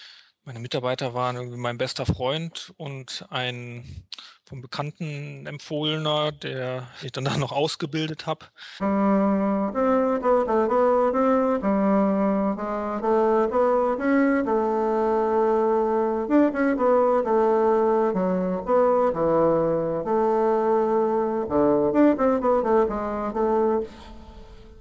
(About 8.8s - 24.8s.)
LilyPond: \new Staff \with { instrumentName = "bassoon" } { \time 4/4 \tempo 4 = 128 g2 c'4 b8 a8 | b4 c'4 g2 | gis4 a4 b4 cis'4 | a1 |
d'8 cis'8 b4 a2 | fis4 b4 e2 | a2. d4 | d'8 c'8 b8 a8 gis4 a4 | }